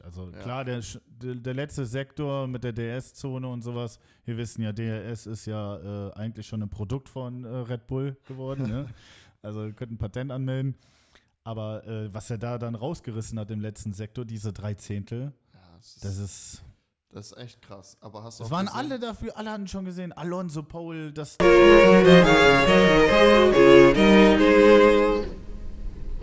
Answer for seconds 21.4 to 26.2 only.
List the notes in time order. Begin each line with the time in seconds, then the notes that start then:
21.40 A#3 F4 A#4 C#5
21.62 G#3
21.82 F#3 F#4
22.04 F3 C5 D#5
22.21 D#3 G#4 C#5 F5
22.44 C#3
22.66 F#3 A#4 D#5
22.87 D#3
23.00 A#4
23.07 G#3 G#4 C5
23.33 F#4
23.52 C#3 F4 G#4 C#5
23.93 G3 D#4 A#4 D#5
24.37 G#3 G#4 C5